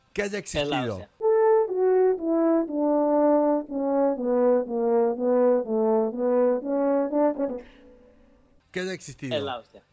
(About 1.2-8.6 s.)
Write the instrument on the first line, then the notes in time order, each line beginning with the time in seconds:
horn
1.20 A4
1.68 F#4
2.18 E4
2.67 D4
3.68 C#4
4.16 B3
4.66 A#3
5.16 B3
5.64 A3
6.12 B3
6.61 C#4
7.10 D4
7.36 C#4
7.48 B3